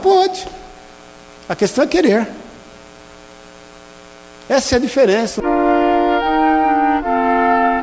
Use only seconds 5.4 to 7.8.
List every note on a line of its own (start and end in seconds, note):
5.40 6.22 D4
5.40 6.21 F4
5.40 7.02 A#4
5.40 6.19 F5
6.19 6.62 D#4
6.19 7.01 D#4
6.19 7.00 G5
6.62 7.03 D4
7.01 7.83 C4
7.01 7.82 F4
7.01 7.83 A4
7.01 7.82 F5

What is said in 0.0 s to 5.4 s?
Pode. A questão é querer. Essa é a diferença.